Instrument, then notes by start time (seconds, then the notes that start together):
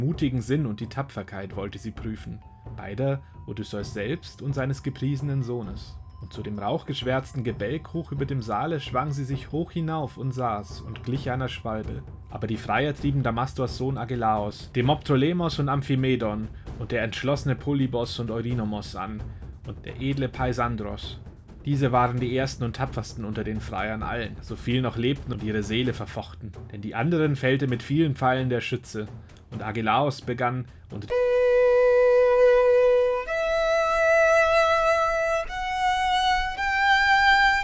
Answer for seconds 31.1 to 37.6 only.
violin
31.10 B4
33.26 E5
35.48 F#5
36.56 G5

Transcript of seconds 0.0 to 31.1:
mutigen Sinn und die Tapferkeit wollte sie prüfen beider Odysseus selbst und seines gepriesenen Sohnes. Und zu dem rauchgeschwärzten Gebälk hoch über dem Saale schwang sie sich hoch hinauf und saß und glich einer Schwalbe. Aber die Freier trieben Damastors Sohn Agelaos, Demoptolemos und Amphimedon und der entschlossene Polybos und Eurinomos an und der edle Paisandros. Diese waren die ersten und tapfersten unter den Freiern allen, so viel noch lebten und ihre Seele verfochten. Denn die anderen fällte mit vielen Pfeilen der Schütze. Und Agelaos begann und